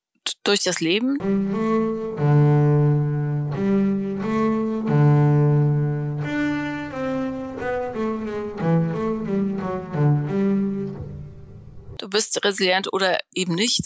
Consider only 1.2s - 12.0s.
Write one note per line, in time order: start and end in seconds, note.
1.20 1.53 G3
1.53 2.18 A3
2.18 3.53 D3
3.54 4.22 G3
4.22 4.88 A3
4.88 6.23 D3
6.24 6.90 D4
6.90 7.58 C4
7.60 7.94 B3
7.94 8.25 A3
8.25 8.59 G#3
8.61 8.93 E3
8.93 9.26 A3
9.26 9.59 G3
9.61 9.94 F#3
9.94 10.27 D3
10.27 10.94 G3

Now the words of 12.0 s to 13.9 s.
Du bist resilient oder eben nicht.